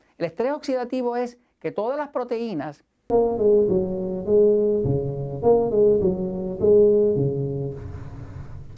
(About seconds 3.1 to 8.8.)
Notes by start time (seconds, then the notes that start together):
3.10 A#3
3.38 G#3
3.68 F#3
4.25 G#3
4.84 C#3
5.42 A#3
5.71 G#3
6.00 F#3
6.60 G#3
7.15 C#3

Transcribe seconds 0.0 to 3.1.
El estrés oxidativo es que todas las proteínas,